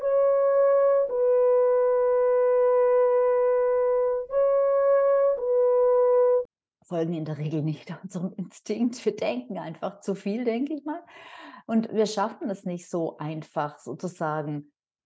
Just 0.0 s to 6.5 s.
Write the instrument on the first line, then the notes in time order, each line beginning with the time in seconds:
horn
0.00 C#5
1.09 B4
4.30 C#5
5.37 B4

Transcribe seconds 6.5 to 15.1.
folgen in der Regel nicht unserem Instinkt. Wir denken einfach zu viel, denke ich mal. Und wir schaffen es nicht so einfach, sozusagen